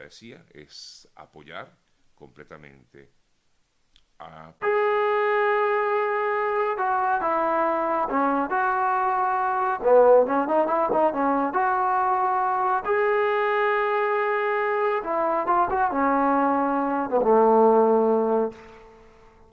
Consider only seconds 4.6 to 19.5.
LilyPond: \new Staff \with { instrumentName = "trombone" } { \time 4/4 \tempo 4 = 138 gis'1~ | gis'4 fis'4 e'2 | cis'4 fis'2. | b4 cis'8 dis'8 e'8 dis'8 cis'4 |
fis'2. gis'4~ | gis'1 | e'4 f'8 fis'8 cis'2~ | cis'8. b16 a2. | }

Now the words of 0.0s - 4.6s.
decía, es apoyar completamente a